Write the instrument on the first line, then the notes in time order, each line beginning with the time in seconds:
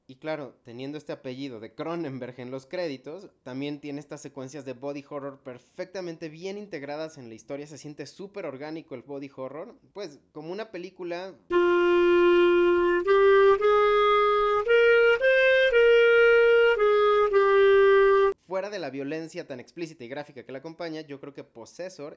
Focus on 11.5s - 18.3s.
clarinet
11.50 F4
13.05 G4
13.59 G#4
14.65 A#4
15.19 C5
15.72 A#4
16.76 G#4
17.30 G4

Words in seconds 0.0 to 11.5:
Y claro, teniendo este apellido de Cronenberg en los créditos, también tiene estas secuencias de body horror perfectamente bien integradas en la historia. Se siente súper orgánico el body horror. Pues como una película